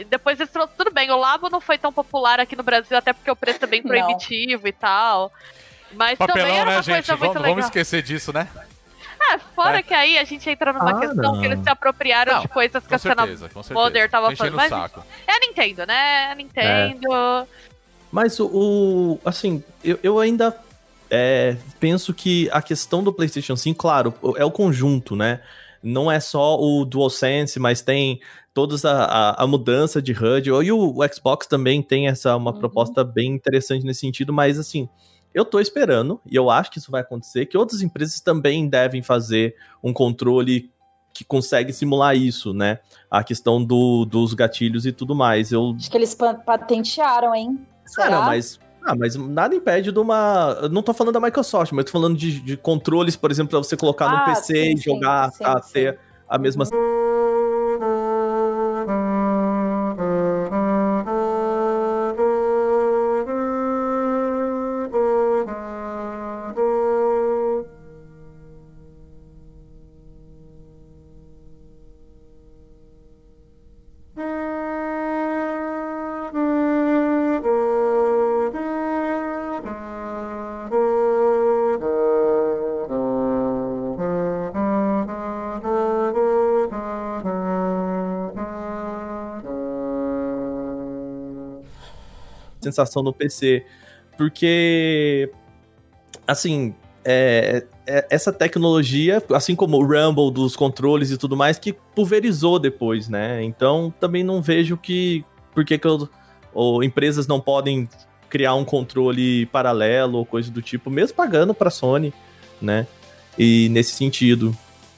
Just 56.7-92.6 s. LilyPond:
\new Staff \with { instrumentName = "bassoon" } { \time 4/4 \tempo 4 = 55 ais4 a4 g4 f8 g8 | a4 ais4 c'4. ais8 | gis4 ais4 dis2~ | dis1 |
dis'2 d'4 ais4 | dis'4 gis4 ais4 dis4 | c4 f8 g8 gis8 a8 ais8 gis8 | fis4 gis4 cis2 | }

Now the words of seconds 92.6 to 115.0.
sensação no PC. Porque, assim, é, é- essa tecnologia, assim como o Rumble dos controles e tudo mais, que pulverizou depois, né? Então também não vejo que. Por que, que eu- ou empresas não podem criar um controle paralelo ou coisa do tipo, mesmo pagando pra Sony, né? E nesse sentido.